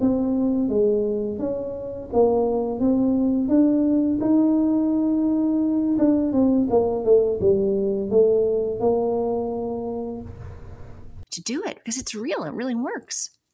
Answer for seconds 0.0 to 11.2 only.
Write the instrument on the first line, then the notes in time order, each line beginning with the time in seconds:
tuba
0.00 C4
0.69 G#3
1.39 C#4
2.12 A#3
2.79 C4
3.48 D4
4.21 D#4
5.98 D4
6.32 C4
6.70 A#3
7.04 A3
7.40 G3
8.10 A3
8.80 A#3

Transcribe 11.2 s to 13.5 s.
to do it because it's real. It really works.